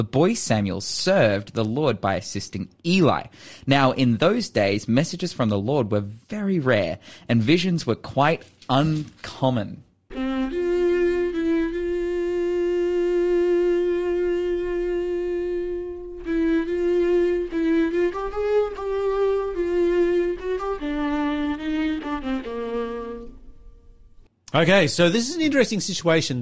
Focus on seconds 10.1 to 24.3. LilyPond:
\new Staff \with { instrumentName = "viola" } { \time 4/4 \tempo 4 = 146 c'4 f'2 e'4 | f'1~ | f'1~ | f'2. e'4 |
f'2 e'4 f'8 g'8 | gis'4 g'2 f'4~ | f'4 fis'8 g'8 d'2 | dis'4 d'8 c'8 ais2 | }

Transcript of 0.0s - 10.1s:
boy Samuel served the Lord by assisting Eli. Now, in those days, messages from the Lord were very rare, and visions were quite uncommon."